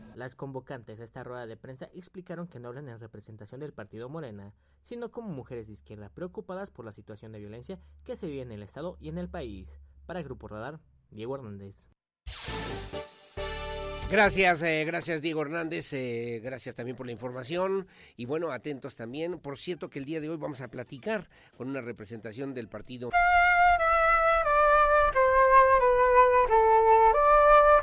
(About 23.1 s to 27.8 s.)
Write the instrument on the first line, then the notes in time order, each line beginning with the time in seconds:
flute
23.12 F5
23.78 E5
24.44 D5
25.14 C5
25.79 B4
26.49 A4
27.13 D5